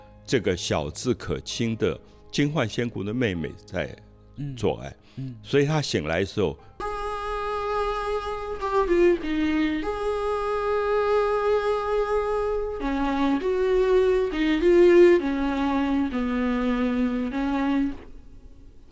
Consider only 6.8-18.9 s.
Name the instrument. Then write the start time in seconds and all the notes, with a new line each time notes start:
viola
6.80 G#4
8.60 G4
8.87 F4
9.22 D#4
9.82 G#4
12.80 C#4
13.40 F#4
14.32 D#4
14.61 F4
15.19 C#4
16.11 B3
17.31 C#4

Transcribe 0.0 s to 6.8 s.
这个小字可亲的金幻仙姑的妹妹在做爱。所以他醒来的时候